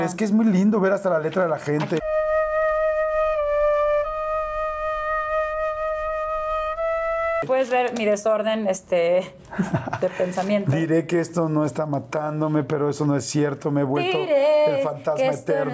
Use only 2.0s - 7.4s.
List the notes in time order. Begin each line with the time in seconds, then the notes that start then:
2.00 D#5
3.36 D5
4.03 D#5
6.76 E5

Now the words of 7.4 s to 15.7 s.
puedes ver mi desorden este, de pensamiento. Diré que esto no está matándome, pero eso no es cierto. Me he vuelto Diré el fantasma que esto eterno.